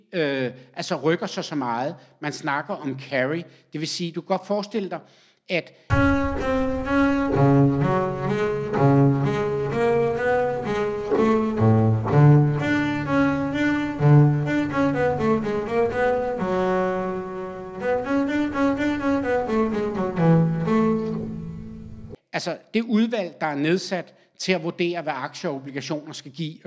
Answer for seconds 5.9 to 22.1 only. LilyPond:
\new Staff \with { instrumentName = "double bass" } { \time 4/4 \tempo 4 = 126 cis'4 c'4 cis'4 cis4 | fis4 gis4 cis4 gis4 | ais4 b4 gis4 a4 | a,4 d4 d'4 cis'4 |
d'4 d4 d'8 cis'8 b8 a8 | gis8 ais8 b4 fis2~ | fis4 b8 cis'8 d'8 cis'8 d'8 cis'8 | b8 a8 gis8 fis8 e4 a4 | }